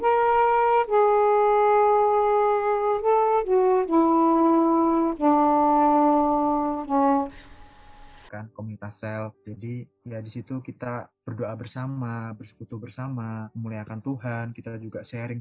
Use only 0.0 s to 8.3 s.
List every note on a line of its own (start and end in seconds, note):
0.00 0.86 A#4
0.87 3.00 G#4
3.00 3.43 A4
3.43 3.85 F#4
3.85 5.14 E4
5.16 6.85 D4
6.85 7.28 C#4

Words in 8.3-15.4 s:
kan komunitas sel. Jadi ya di situ kita berdoa bersama bersekutu bersama memuliakan Tuhan kita juga sharing